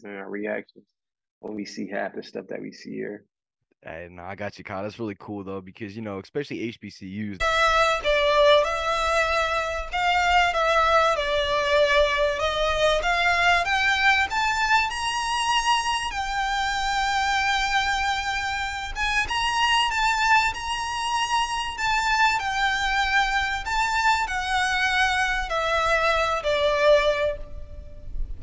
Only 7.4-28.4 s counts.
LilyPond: \new Staff \with { instrumentName = "violin" } { \time 4/4 \tempo 4 = 96 e''4 d''4 e''2 | f''4 e''4 d''2 | dis''4 f''4 g''4 a''4 | ais''2 g''2~ |
g''2~ g''8 gis''8 ais''4 | a''4 ais''2 a''4 | g''2 a''4 fis''4~ | fis''4 e''4. d''4. | }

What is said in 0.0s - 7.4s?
and our reactions when we see half the stuff that we see here. and I got you, Kyle. That's really cool though, because you know, especially HBCUs,